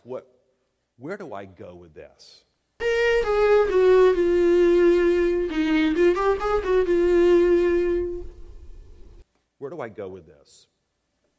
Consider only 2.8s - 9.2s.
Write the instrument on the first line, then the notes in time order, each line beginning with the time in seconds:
viola
2.80 A#4
3.23 G#4
3.69 F#4
4.14 F4
5.50 D#4
5.95 F4
6.15 G4
6.40 G#4
6.63 F#4
6.85 F4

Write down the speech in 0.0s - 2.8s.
What, where do I go with this?